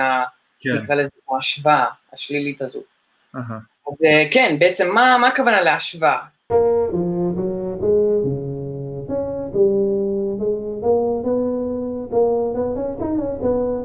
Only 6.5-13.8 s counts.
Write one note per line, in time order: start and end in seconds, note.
6.50 6.92 A#3
6.92 7.35 F3
7.35 7.79 F#3
7.81 8.23 G#3
8.23 9.08 C#3
9.08 9.51 C#4
9.53 10.39 G3
10.39 10.82 G#3
10.82 11.23 A#3
11.23 12.10 B3
12.12 12.54 A#3
12.54 12.75 B3
12.75 12.97 C#4
13.00 13.18 D#4
13.18 13.39 C#4
13.41 13.84 B3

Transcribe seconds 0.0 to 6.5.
ה... כן. נקרא לזה ההשוואה השלילית הזו. Uh-huh. אז אה, כן, בעצם מה, מה הכוונה להשוואה?